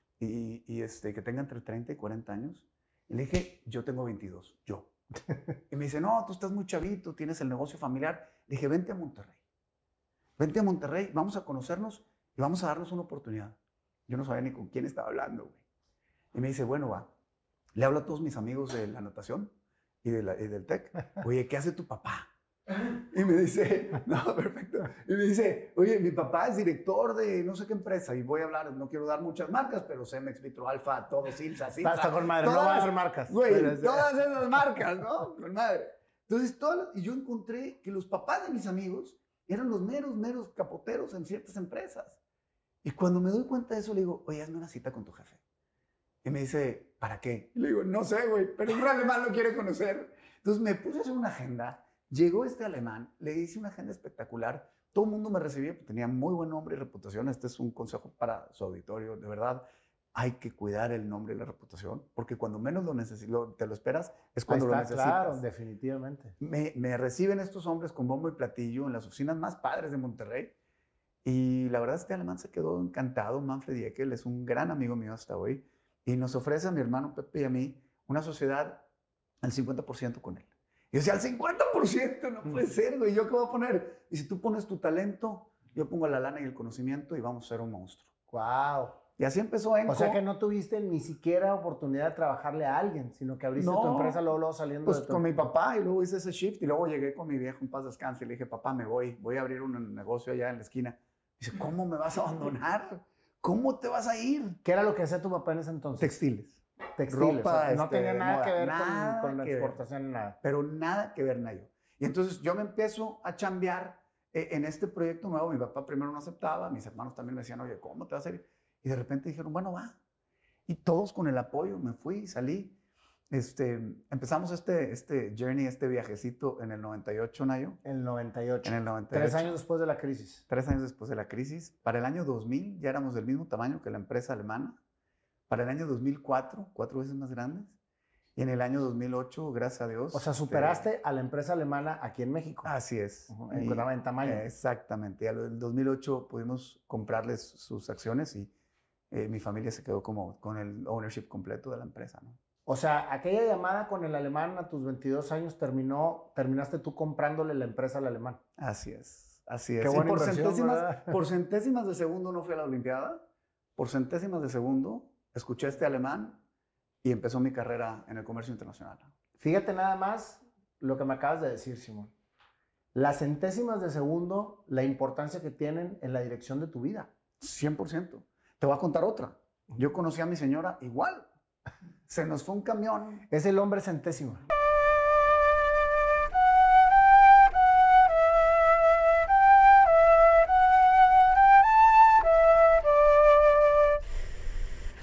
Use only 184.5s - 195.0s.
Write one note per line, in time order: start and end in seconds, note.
184.50 186.28 D5
186.31 186.89 F#5
186.89 187.49 G5
187.53 188.08 F#5
188.08 189.27 E5
189.27 189.85 G5
189.85 190.45 E5
190.46 191.35 F#5
191.35 191.62 G5
191.62 192.21 A5
192.22 192.82 E5
192.83 194.02 D5